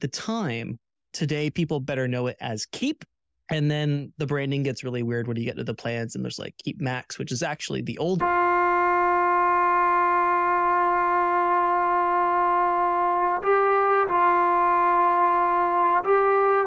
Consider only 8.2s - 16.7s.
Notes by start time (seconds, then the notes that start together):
8.20 F4
13.42 G4
14.08 F4
16.03 G4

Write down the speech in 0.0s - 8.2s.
the time. Today, people better know it as Keap. And then the branding gets really weird when you get to the plans, and there's like Keap Max, which is actually the old